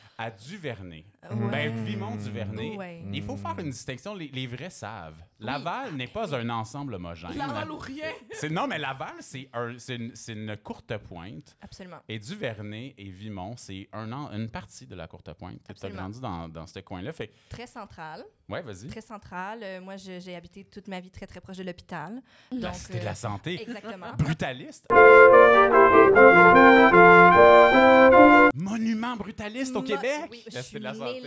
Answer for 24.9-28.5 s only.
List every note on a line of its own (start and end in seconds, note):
24.90 25.30 A3
24.90 25.50 F4
24.90 25.53 C5
24.90 25.31 F5
25.30 25.90 A#3
25.30 25.71 D5
25.53 25.71 G4
25.53 25.72 A#4
25.71 25.91 E4
25.71 25.90 G4
25.71 26.13 C5
25.90 26.02 A3
25.90 26.10 E4
25.90 26.12 G4
26.05 26.15 G3
26.14 26.31 A3
26.14 26.34 C4
26.14 26.34 C5
26.14 26.54 F5
26.31 26.51 F3
26.31 26.74 F4
26.31 26.43 A#4
26.43 26.52 A4
26.51 26.91 C4
26.51 26.91 A#4
26.51 26.92 G5
26.75 26.91 E4
26.91 27.31 F3
26.91 27.71 F4
26.91 27.31 A4
26.91 27.31 F5
27.31 27.72 A#3
27.31 27.73 D5
27.31 28.11 G5
27.72 28.12 C4
27.72 28.12 E4
27.72 28.33 C5
28.11 28.51 D4
28.11 28.51 F4
28.11 28.51 F5
28.33 28.51 B4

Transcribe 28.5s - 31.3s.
Monument brutaliste au Mo- Québec. Oui, la je cité suis de la santé.